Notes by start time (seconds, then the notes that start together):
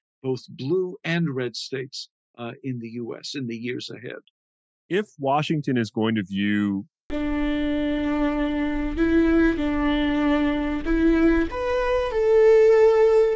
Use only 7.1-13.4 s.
7.10 D4
8.97 E4
9.57 D4
10.85 E4
11.50 B4
12.11 A4